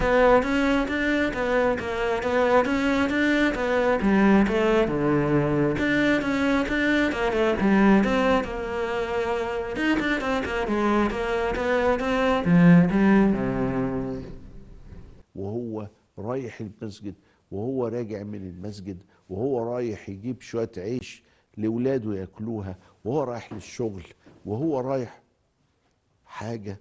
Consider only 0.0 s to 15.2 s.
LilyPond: \new Staff \with { instrumentName = "cello" } { \time 4/4 \tempo 4 = 135 b4 cis'4 d'4 b4 | ais4 b4 cis'4 d'4 | b4 g4 a4 d4~ | d4 d'4 cis'4 d'4 |
ais8 a8 g4 c'4 ais4~ | ais2 dis'8 d'8 c'8 ais8 | gis4 ais4 b4 c'4 | f4 g4 c2 | }